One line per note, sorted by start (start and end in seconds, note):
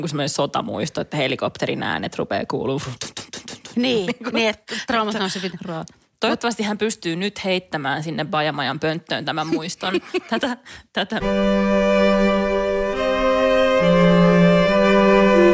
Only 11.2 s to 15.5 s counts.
11.20 12.92 G3
11.20 13.78 G4
11.20 12.95 B4
11.20 12.96 D5
12.92 13.79 C4
12.92 14.68 C5
12.92 13.83 D#5
13.78 14.66 F3
13.78 14.65 G#4
13.78 15.54 D5
14.66 15.53 G3
14.66 15.34 G4
14.66 15.54 B4
15.34 15.54 F4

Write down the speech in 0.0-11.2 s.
kuin semmoinen sotamuisto, että helikopterin äänet rupeaa kuuluu. Niin, niin että traumat on se pitää. Toivottavasti hän pystyy nyt heittämään sinne bajamajan pönttöön tämän muiston tätä, tätä